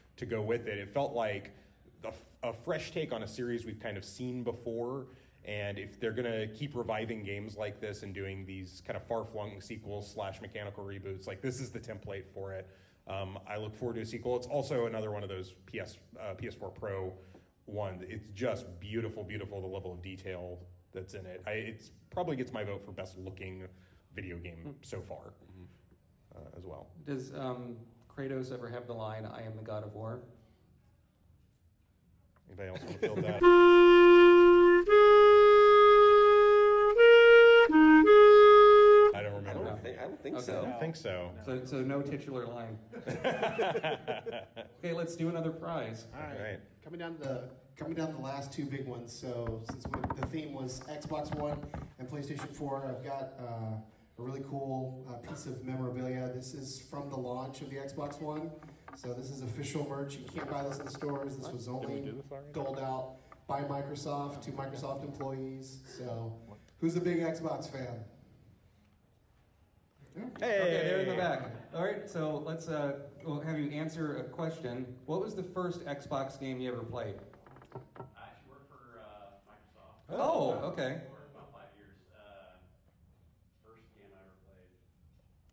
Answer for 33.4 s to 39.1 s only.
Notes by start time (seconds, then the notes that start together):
33.41 F4
34.86 G#4
36.95 A#4
37.68 D#4
38.03 G#4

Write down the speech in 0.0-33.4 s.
to go with it. It felt like a, a fresh take on a series we've kind of seen before. And if they're going to keep reviving games like this and doing these kind of far flung sequels slash mechanical reboots, like this is the template for it. Um, I look forward to a sequel. It's also another one of those PS uh, PS4 Pro one. It's just beautiful, beautiful. The level of detail that's in it. I, it's probably gets my vote for best looking video game so far, uh, as well. Does um, Kratos ever have the line, I am the God of War? Anybody else want to fill that?